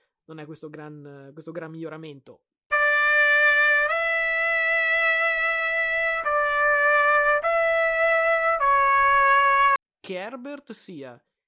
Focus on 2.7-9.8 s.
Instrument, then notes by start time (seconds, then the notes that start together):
trumpet
2.71 D5
3.88 E5
6.24 D5
7.43 E5
8.59 C#5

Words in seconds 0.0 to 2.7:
non è questo gran, questo gran miglioramento.